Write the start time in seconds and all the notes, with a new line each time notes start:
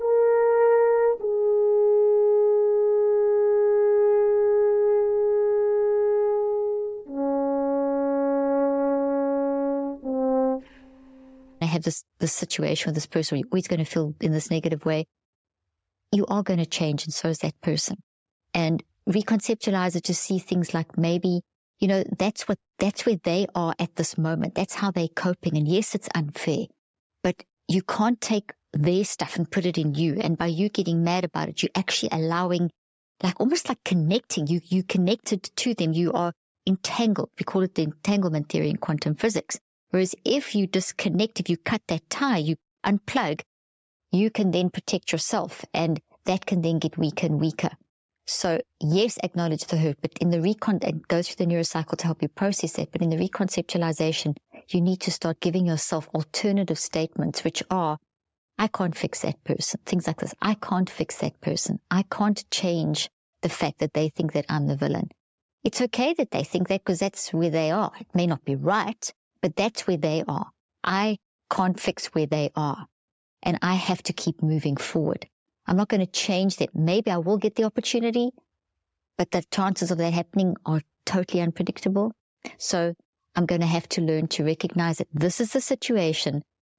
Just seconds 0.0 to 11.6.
0.00 A#4
1.20 G#4
7.05 C#4
10.03 C4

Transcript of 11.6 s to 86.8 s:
to have this, this situation with this person, or you're always going to feel in this negative way, you are going to change and so is that person. And reconceptualize it to see things like maybe, you know, that's what, that's where they are at this moment. That's how they're coping. And yes, it's unfair, but you can't take their stuff and put it in you. And by you getting mad about it, you're actually allowing, like almost like connecting. You, you connected to them. You are entangled. We call it the entanglement theory in quantum physics. Whereas if you disconnect, if you cut that tie, you unplug, you can then protect yourself and that can then get weaker and weaker. So yes, acknowledge the hurt, but in the recon, and go through the neurocycle to help you process it. But in the reconceptualization, you need to start giving yourself alternative statements, which are, I can't fix that person. Things like this. I can't fix that person. I can't change the fact that they think that I'm the villain. It's okay that they think that because that's where they are. It may not be right, but that's where they are. I can't fix where they are and I have to keep moving forward. I'm not going to change that. Maybe I will get the opportunity, but the chances of that happening are totally unpredictable. So I'm going to have to learn to recognize that this is the situation.